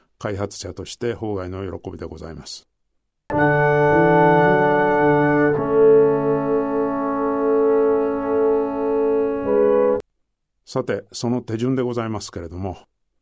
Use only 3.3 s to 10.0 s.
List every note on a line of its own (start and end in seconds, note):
3.30 3.89 D3
3.30 5.52 D4
3.30 9.44 A4
3.36 5.56 F#5
3.91 4.44 E3
4.44 4.99 F#3
4.99 5.55 D3
5.56 9.43 A3
5.56 10.00 C#4
5.56 10.00 E5
9.43 9.99 G#3
9.43 10.00 B4